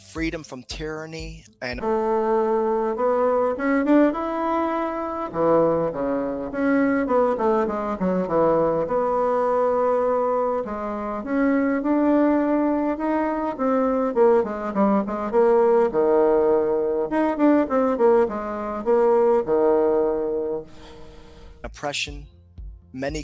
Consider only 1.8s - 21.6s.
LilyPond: \new Staff \with { instrumentName = "bassoon" } { \time 4/4 \tempo 4 = 102 a2 b4 cis'8 d'8 | e'2 e4 cis4 | cis'4 b8 a8 gis8 fis8 e4 | b2. gis4 |
cis'4 d'2 dis'4 | c'4 ais8 gis8 g8 gis8 ais4 | dis2 dis'8 d'8 c'8 ais8 | gis4 ais4 dis2 | }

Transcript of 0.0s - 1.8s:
freedom from tyranny and